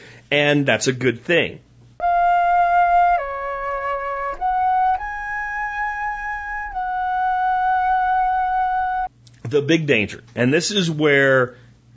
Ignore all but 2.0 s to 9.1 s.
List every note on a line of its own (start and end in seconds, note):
2.00 3.17 F5
3.17 4.35 C#5
4.38 4.97 F#5
4.97 6.72 G#5
6.72 9.07 F#5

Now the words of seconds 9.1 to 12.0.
The big danger, and this is where